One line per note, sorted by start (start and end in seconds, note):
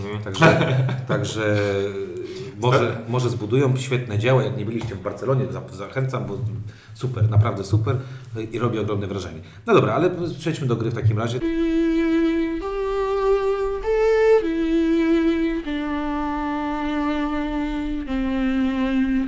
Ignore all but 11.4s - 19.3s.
11.41 12.60 E4
12.60 13.82 G4
13.83 14.42 A4
14.42 15.63 E4
15.64 18.06 D4
18.06 19.27 C4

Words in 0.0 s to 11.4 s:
Także, także może, może zbudują świetne dzieło. Jak nie byliście w Barcelonie, za- zachęcam, bo super, naprawdę super i robi ogromne wrażenie. No dobra, ale przejdźmy do gry w takim razie.